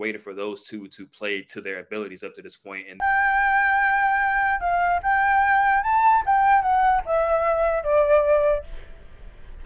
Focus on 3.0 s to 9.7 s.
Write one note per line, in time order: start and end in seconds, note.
3.00 4.60 G5
4.60 5.00 F5
5.02 5.83 G5
5.83 6.23 A5
6.26 6.61 G5
6.61 7.02 F#5
7.05 7.83 E5
7.83 8.64 D5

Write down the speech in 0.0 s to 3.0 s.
waiting for those two to play to their abilities up to this point, and